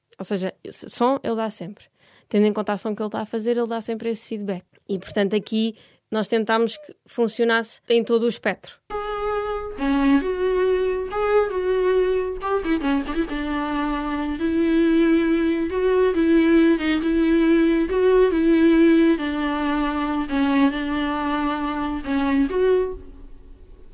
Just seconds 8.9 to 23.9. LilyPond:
\new Staff \with { instrumentName = "viola" } { \time 4/4 \tempo 4 = 137 gis'2 cis'4 fis'4~ | fis'4 gis'4 fis'2 | g'8 e'8 cis'8 d'16 e'16 d'2~ | d'8 e'2. fis'8~ |
fis'8 e'4. dis'8 e'4.~ | e'8 fis'4 e'2 d'8~ | d'2 cis'4 d'4~ | d'2 cis'4 fis'4 | }